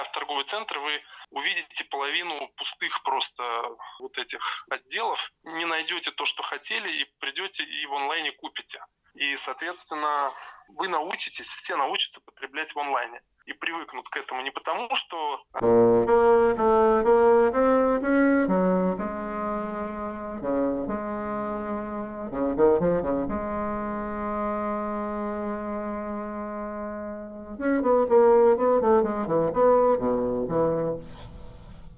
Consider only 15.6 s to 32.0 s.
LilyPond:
\new Staff \with { instrumentName = "bassoon" } { \time 4/4 \tempo 4 = 125 ais,4 ais4 a4 ais4 | c'4 cis'4 fis4 gis4~ | gis2 cis4 gis4~ | gis2 cis8 dis8 f8 cis8 |
gis1~ | gis1~ | gis4 cis'8 b8 ais4 b8 a8 | gis8 e8 b4 b,4 e4 | }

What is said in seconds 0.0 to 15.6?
в торговый центр, вы увидите половину пустых просто вот этих отделов, не найдете то, что хотели, и придете и в онлайне купите. И, соответственно, вы научитесь, все научатся потреблять в онлайне и привыкнут к этому не потому, что э,